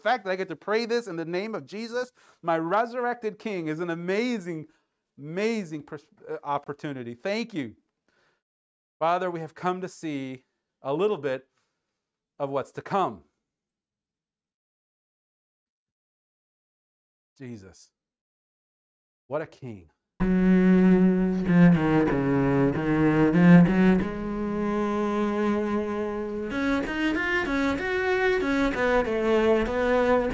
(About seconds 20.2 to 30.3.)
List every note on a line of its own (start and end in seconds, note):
20.20 21.45 F#3
21.48 21.75 F3
21.75 22.07 D#3
22.10 22.73 C#3
22.76 23.33 D#3
23.33 23.64 F3
23.68 23.99 F#3
24.01 26.50 G#3
26.50 26.82 C#4
26.86 27.15 D#4
27.15 27.46 F4
27.46 27.77 C#4
27.78 28.41 F#4
28.41 28.72 C#4
28.74 29.05 B3
29.05 29.66 A3
29.66 30.29 B3